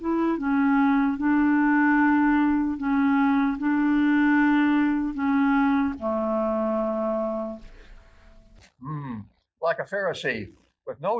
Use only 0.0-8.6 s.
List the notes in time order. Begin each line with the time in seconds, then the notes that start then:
0.00 E4
0.37 C#4
1.17 D4
2.77 C#4
3.58 D4
5.13 C#4
5.99 A3